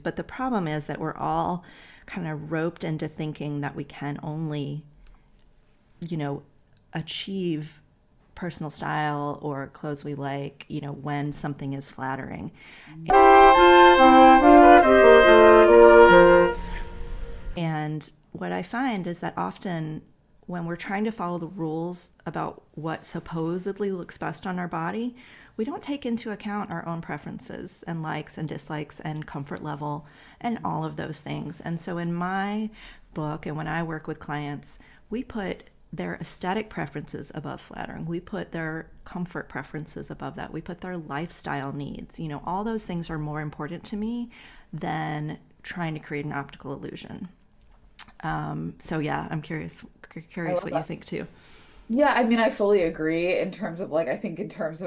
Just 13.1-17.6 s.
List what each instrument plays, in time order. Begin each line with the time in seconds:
13.10 bassoon E4, clarinet G4, oboe C5, flute G5
13.53 clarinet F4, bassoon F4, flute A5
13.97 bassoon C4, clarinet E4, flute G5
14.39 bassoon D4, clarinet F4, flute F5
14.61 oboe B4
14.81 bassoon C4, clarinet G4, oboe C5, flute D#5
15.01 bassoon A#3
15.23 bassoon A3, clarinet F4
15.66 bassoon A#3, oboe A#4, flute D5
16.08 bassoon F3, flute C5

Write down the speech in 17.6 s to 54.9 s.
And what I find is that often when we're trying to follow the rules about what supposedly looks best on our body, we don't take into account our own preferences and likes and dislikes and comfort level and all of those things. And so in my book and when I work with clients, we put their aesthetic preferences above flattering. We put their comfort preferences above that. We put their lifestyle needs. You know, all those things are more important to me than trying to create an optical illusion. Um, so yeah, I'm curious curious what that. you think too. Yeah, I mean, I fully agree in terms of like, I think in terms of